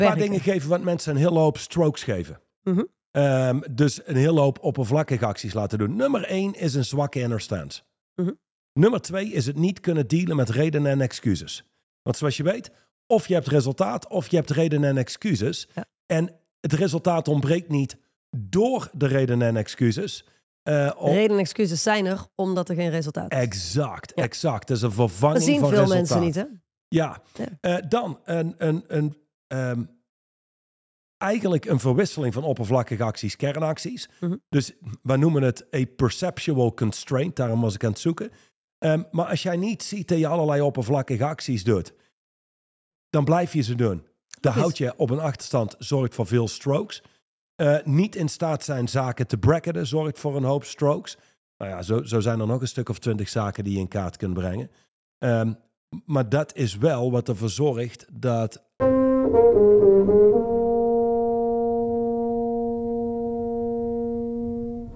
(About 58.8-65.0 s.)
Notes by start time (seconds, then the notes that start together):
58.80 C4
59.33 A#3
59.54 G#3
59.80 G3
60.06 G#3
60.31 A#3